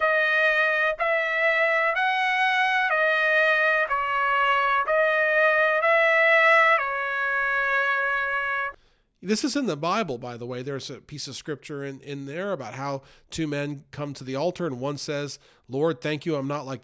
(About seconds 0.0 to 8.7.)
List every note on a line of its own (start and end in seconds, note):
0.00 0.96 D#5
0.99 1.95 E5
1.95 2.90 F#5
2.90 3.87 D#5
3.88 4.85 C#5
4.86 5.81 D#5
5.81 6.77 E5
6.77 8.71 C#5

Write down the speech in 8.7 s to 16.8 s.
This is in the Bible, by the way. There's a piece of scripture in, in there about how two men come to the altar, and one says, Lord, thank you, I'm not like